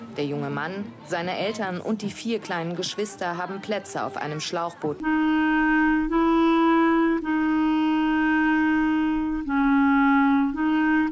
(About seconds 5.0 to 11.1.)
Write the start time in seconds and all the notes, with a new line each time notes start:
5.00 D#4
6.08 E4
7.21 D#4
9.44 C#4
10.53 D#4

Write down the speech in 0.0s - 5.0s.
Der junge Mann, seine Eltern und die vier kleinen Geschwister haben Plätze auf einem Schlauchboot